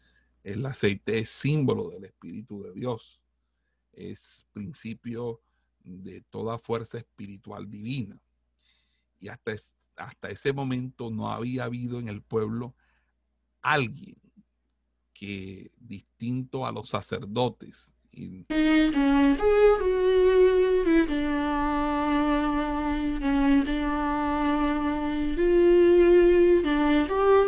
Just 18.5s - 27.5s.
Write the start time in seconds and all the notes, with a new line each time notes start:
18.50 D#4
18.93 C#4
19.38 G#4
19.80 F#4
20.85 E4
21.07 D4
23.21 C#4
23.66 D4
25.37 F4
26.64 D4
27.08 G4